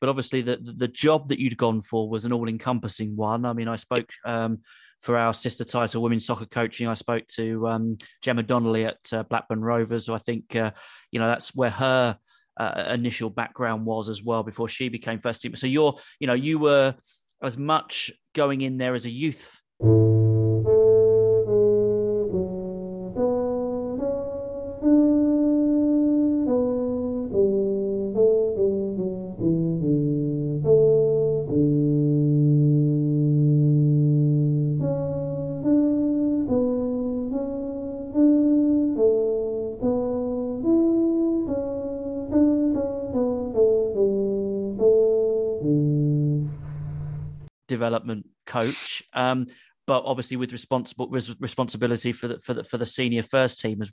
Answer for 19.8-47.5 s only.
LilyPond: \new Staff \with { instrumentName = "tuba" } { \time 4/4 \tempo 4 = 72 a,4 a4 gis4 fis4 | b4 cis'4 d'2 | b4 g4 a8 g8 fis8 e8 | d4 a4 d2~ |
d2 cis'4 d'4 | b4 cis'4 d'4 a4 | b4 e'4 cis'4 d'8 cis'8 | b8 a8 g4 a4 d4 | }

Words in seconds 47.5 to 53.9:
development coach, um, but obviously with responsible responsibility for the, for the for the senior first team as